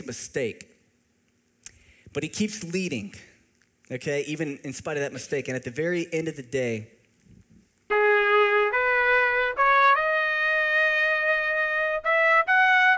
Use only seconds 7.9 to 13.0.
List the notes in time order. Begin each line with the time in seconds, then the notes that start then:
7.90 G#4
8.72 B4
9.56 C#5
9.95 D#5
12.04 E5
12.46 F#5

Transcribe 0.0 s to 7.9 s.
a mistake. But he keeps leading, okay, even in spite of that mistake. And at the very end of the day,